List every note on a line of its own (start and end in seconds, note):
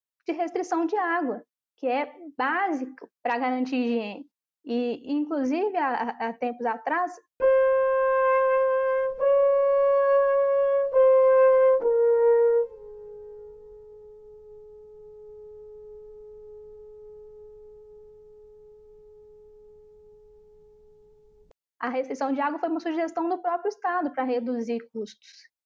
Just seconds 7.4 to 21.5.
7.40 9.16 C5
9.18 10.92 C#5
10.92 11.80 C5
11.81 12.69 A#4
12.69 21.51 G#4